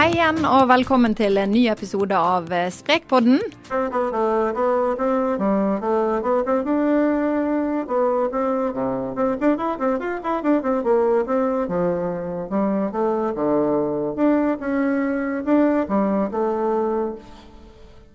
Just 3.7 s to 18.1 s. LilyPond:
\new Staff \with { instrumentName = "bassoon" } { \time 4/4 \tempo 4 = 143 c'8 b8 a4 b4 c'4 | g4 a4 b8 c'8 d'4~ | d'2 b4 c'4 | c4 c'8 d'8 e'8 c'8 f'8 e'8 |
d'8 c'8 ais4 c'4 f4~ | f4 g4 a4 d4~ | d4 d'4 cis'2 | d'4 g4 a2 | }